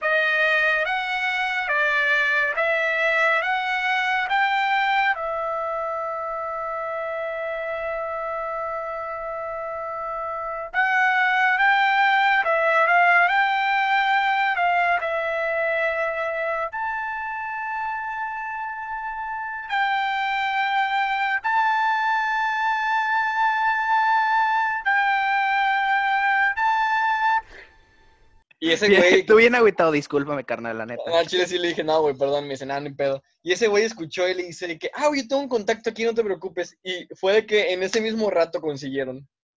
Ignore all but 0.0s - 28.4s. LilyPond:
\new Staff \with { instrumentName = "trumpet" } { \time 4/4 \tempo 4 = 70 dis''4 fis''4 d''4 e''4 | fis''4 g''4 e''2~ | e''1~ | e''8 fis''4 g''4 e''8 f''8 g''8~ |
g''4 f''8 e''2 a''8~ | a''2. g''4~ | g''4 a''2.~ | a''4 g''2 a''4 | }